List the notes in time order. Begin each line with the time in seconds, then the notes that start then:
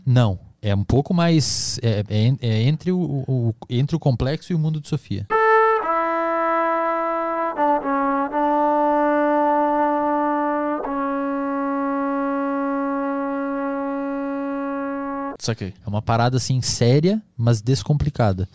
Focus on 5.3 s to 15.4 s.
5.30 A4
5.82 E4
7.56 D4
7.82 C#4
8.30 D4
10.84 C#4